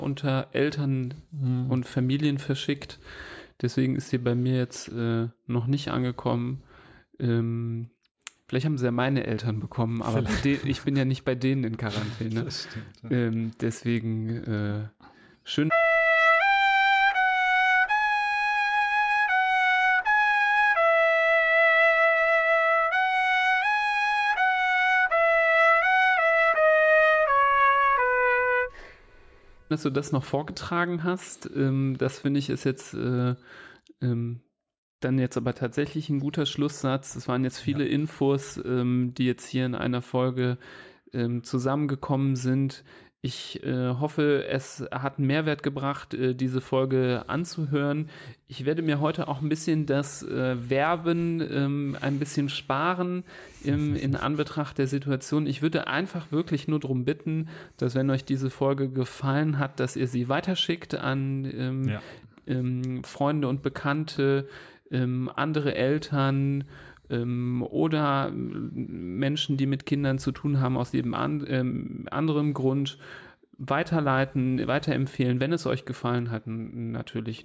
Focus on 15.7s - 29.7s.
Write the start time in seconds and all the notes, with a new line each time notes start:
15.70 E5
16.40 G5
17.14 F#5
17.88 G#5
19.28 F#5
20.04 G#5
20.75 E5
22.91 F#5
23.62 G#5
24.36 F#5
25.10 E5
25.82 F#5
26.18 E5
26.54 D#5
27.26 C#5
27.97 B4